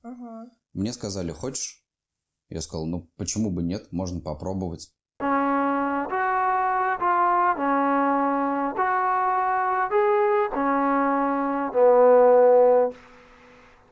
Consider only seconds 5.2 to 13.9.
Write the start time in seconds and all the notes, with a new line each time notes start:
5.20 C#4
6.09 F#4
6.99 F4
7.56 C#4
8.77 F#4
9.90 G#4
10.54 C#4
11.72 B3